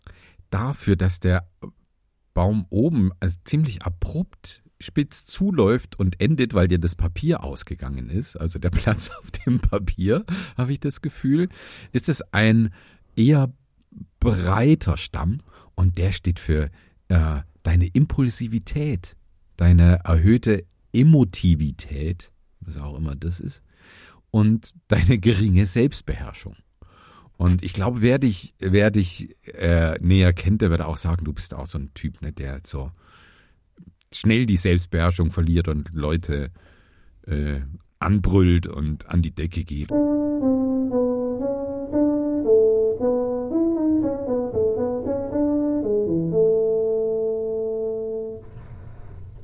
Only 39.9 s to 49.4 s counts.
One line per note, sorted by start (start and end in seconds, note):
39.90 40.40 D4
40.40 40.90 C4
40.90 41.39 B3
41.39 41.91 C#4
41.91 42.43 D4
42.44 42.96 A3
43.00 43.50 B3
43.50 43.75 E4
43.75 44.01 D#4
44.02 44.27 C#4
44.27 44.52 B3
44.53 44.76 A3
44.76 45.02 B3
45.05 45.31 C#4
45.31 45.82 D4
45.82 46.06 G#3
46.06 46.31 E3
46.31 48.38 A3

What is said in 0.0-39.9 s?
dafür, dass der Baum oben also ziemlich abrupt spitz zuläuft und endet, weil dir das Papier ausgegangen ist, also der Platz auf dem Papier, habe ich das Gefühl, ist es ein eher breiter Stamm und der steht für äh, deine Impulsivität, deine erhöhte Emotivität, was auch immer das ist, und deine geringe Selbstbeherrschung. Und ich glaube, wer dich, wer dich äh, näher kennt, der wird auch sagen, du bist auch so ein Typ, ne, der so schnell die Selbstbeherrschung verliert und Leute äh, anbrüllt und an die Decke geht.